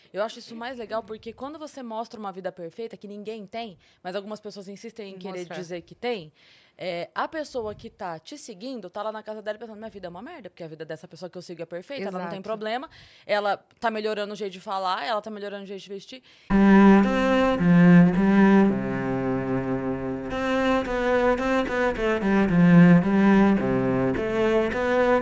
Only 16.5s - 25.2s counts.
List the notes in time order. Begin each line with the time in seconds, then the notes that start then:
16.50 G3
17.04 C4
17.58 F3
18.16 G3
18.69 C3
20.31 C4
20.85 B3
21.38 C4
21.68 B3
21.96 A3
22.21 G3
22.49 F3
23.02 G3
23.59 C3
24.17 A3
24.72 B3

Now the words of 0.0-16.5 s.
Eu acho isso mais legal porque quando você mostra uma vida perfeita, que ninguém tem, mas algumas pessoas insistem em querer Mostrar. dizer que tem, é, a pessoa que tá te seguindo tá lá na casa dela pensando: minha vida é uma merda, porque a vida dessa pessoa que eu sigo é perfeita, ela não tem Exato. problema, ela tá melhorando o jeito de falar, ela tá melhorando o jeito de vestir.